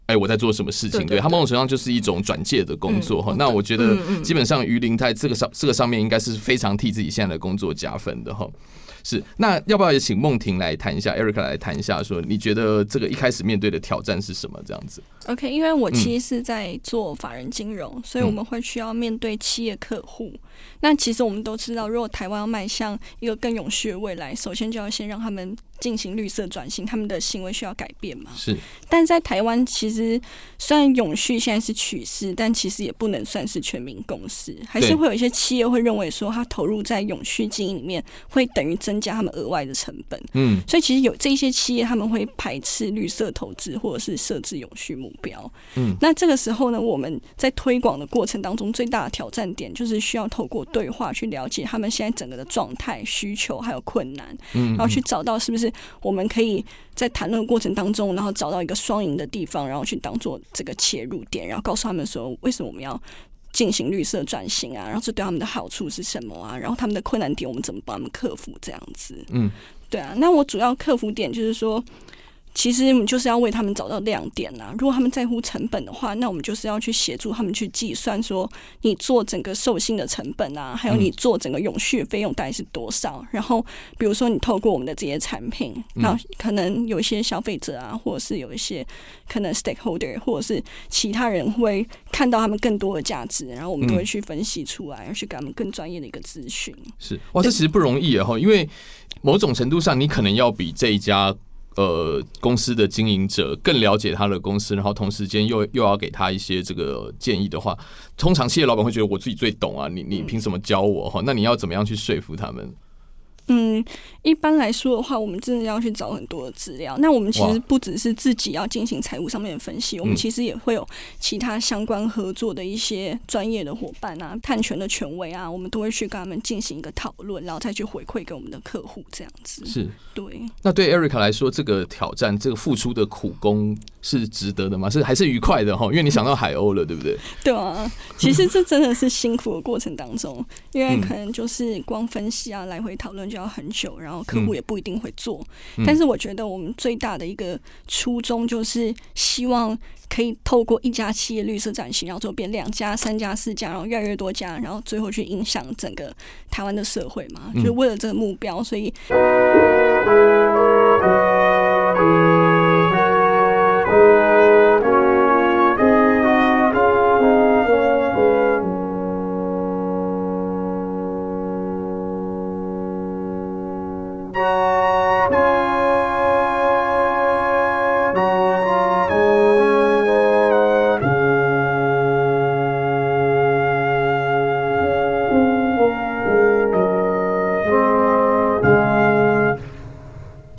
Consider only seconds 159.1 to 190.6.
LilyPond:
<<
  \new Staff \with { instrumentName = "trumpet" } { \time 4/4 \tempo 4 = 63 b'4. cis''8 dis''4 cis''4~ | cis''4 b'4 cis''4 dis''4 | f''2 fis''2~ | fis''1 |
ais''4 gis''2. | ais''4 gis''4. fis''8 f''4~ | f''1~ | f''4 dis''2 f''4 | }
  \new Staff \with { instrumentName = "horn" } { \time 4/4 fis'4 gis'8 ais'8 b'2 | ais'4 gis'4 fis'8 f'8 dis'4 | gis'4 cis''8 b'8 ais'2~ | ais'1 |
cis''1~ | cis''2 c''4 gis'4~ | gis'1 | ais'2 gis'2 | }
  \new Staff \with { instrumentName = "trombone" } { \time 4/4 dis'4 e'4 fis'4 gis'4 | fis'4 dis'4 cis'4 gis'8 fis'8 | f'8 dis'8 cis'2.~ | cis'1 |
fis'4 f'2. | fis'8 f'8 dis'8 cis'8 dis'4 cis'4~ | cis'1~ | cis'2 c'4 gis4 | }
  \new Staff \with { instrumentName = "tuba" } { \time 4/4 b8 ais8 gis4 fis4 e4 | fis4 gis4 ais4 c'4 | cis'8 c'8 ais8 gis8 fis2~ | fis1~ |
fis4 cis'2. | fis4 gis2 cis4~ | cis2. cis'8 c'8 | ais8 gis8 fis4 gis4 cis4 | }
>>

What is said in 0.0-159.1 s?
哎，我在做什么事情？对，他某种程度上就是一种转介的工作哈。嗯、那我觉得基本上鱼鳞在这个上这个上面应该是非常替自己现在的工作加分的哈。是，那要不要也请梦婷来谈一下，Erica 来谈一下，说你觉得这个一开始面对的挑战是什么？这样子。OK，因为我其实是在做法人金融，嗯、所以我们会需要面对企业客户。那其实我们都知道，如果台湾要迈向一个更永续的未来，首先就要先让他们进行绿色转型，他们的行为需要改变嘛。是。但在台湾，其实虽然永续现在是趋势，但其实也不能算是全民共识，还是会有一些企业会认为说，他投入在永续经营里面，会等于增加他们额外的成本。嗯。所以其实有这些企业，他们会排斥绿色投资，或者是设置永续目标。嗯。那这个时候呢，我们在推广的过程当中，最大的挑战点就是需要透过对话去了解他们现在整个的状态、需求还有困难，嗯，然后去找到是不是我们可以在谈论过程当中，然后找到一个双赢的地方，然后去当做这个切入点，然后告诉他们说为什么我们要进行绿色转型啊，然后这对他们的好处是什么啊，然后他们的困难点我们怎么帮他们克服这样子，嗯，对啊，那我主要克服点就是说。其实我们就是要为他们找到亮点呐、啊。如果他们在乎成本的话，那我们就是要去协助他们去计算，说你做整个授信的成本啊，还有你做整个永续费用大概是多少。然后，比如说你透过我们的这些产品，然后可能有一些消费者啊，或者是有一些 可能 stakeholder，或者是其他人会看到他们更多的价值，然后我们都会去分析出来，而去给他们更专业的一个咨询。是哇，这其实不容易啊，哈，因为某种程度上，你可能要比这一家。呃，公司的经营者更了解他的公司，然后同时间又又要给他一些这个建议的话，通常企业老板会觉得我自己最懂啊，你你凭什么教我哈？那你要怎么样去说服他们？嗯，一般来说的话，我们真的要去找很多的资料。那我们其实不只是自己要进行财务上面的分析，我们其实也会有其他相关合作的一些专业的伙伴啊、探权的权威啊，我们都会去跟他们进行一个讨论，然后再去回馈给我们的客户，这样子。是，对。那对 Erica 来说，这个挑战、这个付出的苦功 是值得的吗？是还是愉快的哈？因为你想到海鸥了，对不对？对啊，其实这真的是辛苦的过程当中，因为可能就是光分析啊，来回讨论就要很久，然后客户也不一定会做。嗯、但是我觉得我们最大的一个初衷就是希望可以透过一家企业绿色转型，然后就变两家、三家、四家，然后越来越多家，然后最后去影响整个台湾的社会嘛。就是为了这个目标，所以